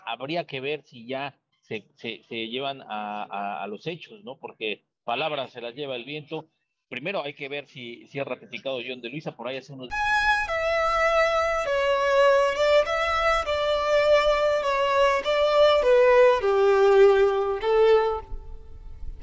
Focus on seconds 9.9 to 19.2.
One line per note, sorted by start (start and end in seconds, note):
9.90 10.47 G#5
10.47 11.66 E5
11.66 12.55 C#5
12.55 12.85 D5
12.85 13.45 E5
13.45 14.62 D5
14.62 15.22 C#5
15.24 15.82 D5
15.82 16.40 B4
16.40 17.59 G4
17.61 18.20 A4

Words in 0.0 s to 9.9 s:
Habría que ver si ya se, llevan a, los hechos, ¿no? Porque palabras se las lleva el viento. Primero hay que ver si, si ha ratificado John de Luisa, por ahí hace unos